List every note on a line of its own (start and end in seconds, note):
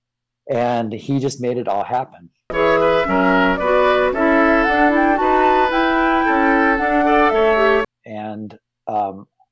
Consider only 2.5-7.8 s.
2.50 3.03 E3
2.50 3.04 G#4
2.50 2.79 C#5
2.50 3.56 E5
2.80 3.06 B4
3.04 3.59 F#3
3.04 3.57 C#4
3.04 3.59 A#4
3.56 4.12 B3
3.56 4.12 B4
3.56 4.09 D5
3.63 4.15 F#4
4.12 4.65 C#4
4.12 4.68 E4
4.12 5.19 A4
4.12 4.63 E5
4.63 5.20 D4
4.63 4.89 D4
4.63 4.90 F#5
4.89 5.14 E4
4.95 5.17 G5
5.14 5.70 D#4
5.14 5.67 F#4
5.14 6.25 B4
5.14 5.70 A5
5.70 6.23 E4
5.70 6.77 E4
5.70 6.77 G5
6.25 6.79 C#4
6.25 7.04 A4
6.77 7.04 D4
6.77 7.31 D4
6.77 7.28 F#5
7.04 7.56 A4
7.04 7.32 D5
7.28 7.84 A3
7.28 7.85 C#5
7.28 7.82 E5
7.56 7.82 G4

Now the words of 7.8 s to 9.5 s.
And um,